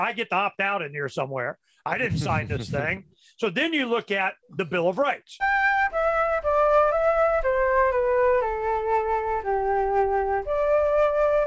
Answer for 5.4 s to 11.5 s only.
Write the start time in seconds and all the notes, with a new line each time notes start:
5.40 G5
5.91 E5
6.43 D5
6.91 E5
7.43 C5
7.91 B4
8.41 A4
9.43 G4
10.45 D5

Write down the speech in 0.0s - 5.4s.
I get to opt out in here somewhere. I didn't sign this thing. So then you look at the Bill of Rights.